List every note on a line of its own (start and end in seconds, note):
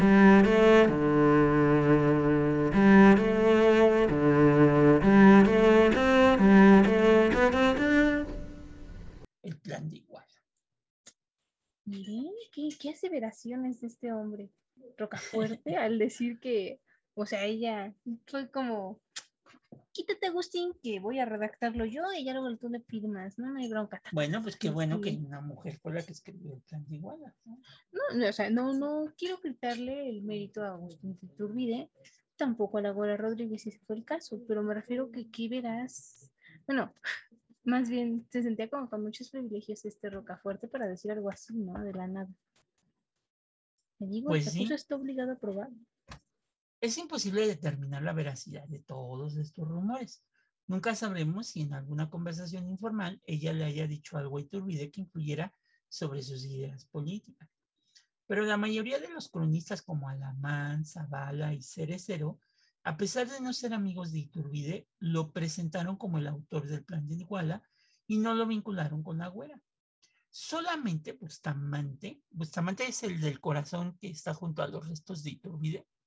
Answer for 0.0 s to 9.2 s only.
0.00 0.44 G3
0.44 0.88 A3
0.88 2.71 D3
2.73 3.17 G3
3.17 4.08 A3
4.10 5.01 D3
5.02 5.45 G3
5.45 5.91 A3
5.95 6.38 C4
6.38 6.84 G3
6.86 7.31 A3
7.33 7.52 B3
7.52 7.75 C4
7.77 8.23 D4